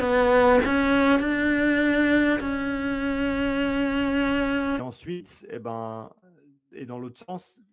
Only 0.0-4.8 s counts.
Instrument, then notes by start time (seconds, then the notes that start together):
cello
0.00 B3
0.65 C#4
1.19 D4
2.39 C#4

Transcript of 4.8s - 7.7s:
ensuite, eh ben, et dans l'autre sens,